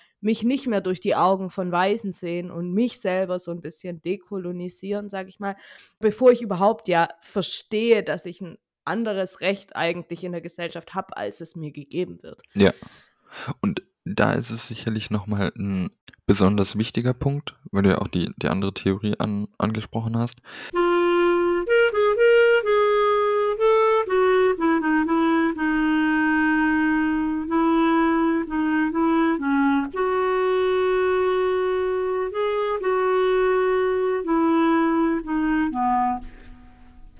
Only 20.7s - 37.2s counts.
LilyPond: \new Staff \with { instrumentName = "clarinet" } { \time 4/4 \tempo 4 = 124 f'2 ais'8 gis'8 ais'4 | gis'2 a'4 fis'4 | e'8 dis'8 e'4 dis'2~ | dis'2 e'2 |
dis'4 e'4 cis'4 fis'4~ | fis'1 | gis'4 fis'2. | e'2 dis'4 b4 | }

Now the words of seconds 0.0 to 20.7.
mich nicht mehr durch die Augen von Weißen sehen und mich selber so ein bisschen dekolonisieren, sag ich mal, bevor ich überhaupt ja verstehe, dass ich ein anderes Recht eigentlich in der Gesellschaft habe, als es mir gegeben wird. Ja. Und da ist es sicherlich nochmal ein besonders wichtiger Punkt, weil du ja auch die, die andere Theorie an, angesprochen hast.